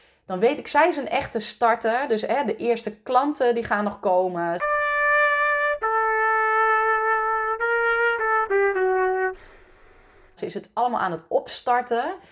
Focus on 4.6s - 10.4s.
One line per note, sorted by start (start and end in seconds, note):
4.60 5.79 D5
5.82 7.59 A4
7.59 8.19 A#4
8.19 8.49 A4
8.49 8.75 G4
8.75 9.34 F#4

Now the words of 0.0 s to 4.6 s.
dan weet ik, zij is een echte starter. Dus hè, de eerste klanten die gaan nog komen.